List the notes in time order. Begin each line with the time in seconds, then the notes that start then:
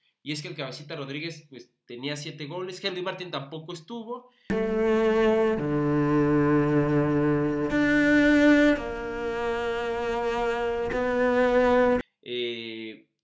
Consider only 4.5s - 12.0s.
4.50 A3
5.57 D3
7.69 D4
8.76 A#3
10.91 B3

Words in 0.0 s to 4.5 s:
Y es que el Cabecita Rodríguez pues, tenía siete goles. Henry Martin tampoco estuvo.